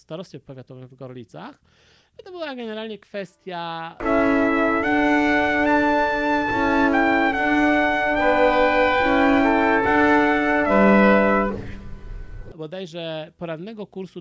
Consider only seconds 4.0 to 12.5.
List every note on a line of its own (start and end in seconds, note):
4.00 4.81 C#4
4.00 4.83 E4
4.00 8.18 A4
4.00 4.83 E5
4.81 6.48 D4
4.81 6.49 D4
4.81 5.65 F#5
5.65 6.90 A5
6.50 7.34 C#4
6.50 7.34 E4
6.92 7.33 G5
7.33 8.17 D4
7.33 9.00 D4
7.33 8.15 F#5
8.15 9.00 B3
8.15 9.43 B4
8.15 9.82 G5
9.00 9.83 C#4
9.00 9.83 E4
9.44 10.68 A4
9.84 11.52 D4
9.84 10.66 D4
9.84 10.65 F#5
10.65 11.50 G3
10.65 11.52 B4
10.65 11.48 E5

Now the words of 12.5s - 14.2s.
bodajże porannego kursu